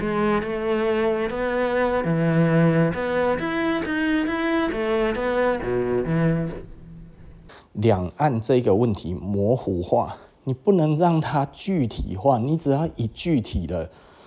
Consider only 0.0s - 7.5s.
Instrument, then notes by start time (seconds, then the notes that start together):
cello
0.00 G#3
0.42 A3
1.30 B3
2.04 E3
2.94 B3
3.39 E4
3.85 D#4
4.26 E4
4.72 A3
5.15 B3
5.62 B2
6.05 E3